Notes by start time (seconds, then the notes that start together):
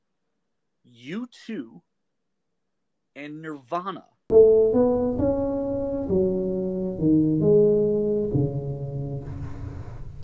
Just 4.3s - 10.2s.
4.30 A3
4.73 B3
5.18 C#4
6.09 F#3
6.98 D#3
7.40 G#3
8.34 C#3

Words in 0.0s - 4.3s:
u2 and nirvana